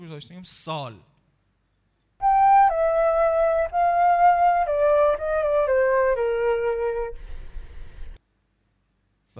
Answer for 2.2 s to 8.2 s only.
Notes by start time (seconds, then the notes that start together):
2.20 G5
2.69 E5
3.71 F5
4.66 D5
5.18 D#5
5.43 D5
5.67 C5
6.15 A#4